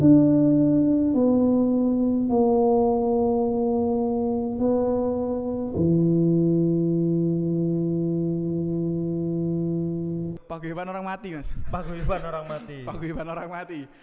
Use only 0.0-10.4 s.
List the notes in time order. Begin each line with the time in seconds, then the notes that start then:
0.00 D4
1.14 B3
2.29 A#3
4.58 B3
5.75 E3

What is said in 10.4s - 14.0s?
paguyuban orang mati mas, Paguyuban orang mati. paguyuban orang mati.